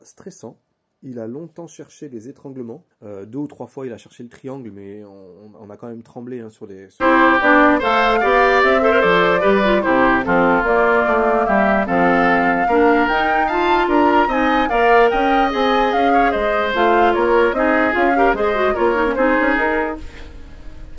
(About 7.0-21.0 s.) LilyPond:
<<
  \new Staff \with { instrumentName = "flute" } { \time 4/4 \tempo 4 = 148 c''4 d''4 f''2 | e''4 d''2 c''4 | a'4 d''2 e''4 | f''2. g''4 |
a''4 ais''4 gis''4 f''4 | g''4 gis''4 f''4 dis''4 | f''4 cis''4 dis''4 f''4 | dis''4 cis''4 c''4 ais'4 | }
  \new Staff \with { instrumentName = "oboe" } { \time 4/4 g'2 c''4 d''4~ | d''8 c''4. b'4 g'4 | f'2. g'4 | a'2 ais'2 |
f''4 ais'4 dis''4 d''4 | dis''2~ dis''8 cis''8 c''4~ | c''4 ais'4 gis'4. ais'8 | c''4 ais'4 gis'2 | }
  \new Staff \with { instrumentName = "clarinet" } { \time 4/4 e'4 d'4 a'4 g'4~ | g'8 a'16 ais'16 a'4 g'8 f'8 e'4 | c'4 ais2. | c'2 d'4 dis'4 |
f'2 dis'4 ais'4~ | ais'4 gis'2. | f'2 dis'4 f'8 g'8 | gis'8 fis'8 f'8 dis'16 cis'16 dis'2 | }
  \new Staff \with { instrumentName = "bassoon" } { \time 4/4 c'4 b4 a4 b4 | c'4 f4 g4 c4 | f4 ais4 a4 g4 | f2 ais4 dis'4~ |
dis'4 d'4 c'4 ais4 | cis'4 c'4 cis'4 gis4 | a4 ais4 c'4 cis'4 | gis4 ais4 c'8 cis'8 dis'4 | }
>>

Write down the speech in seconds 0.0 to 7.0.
stressant. Il a longtemps cherché les étranglements. Euh, deux ou trois fois, il a cherché le triangle, mais on, a quand même tremblé hein, sur, des,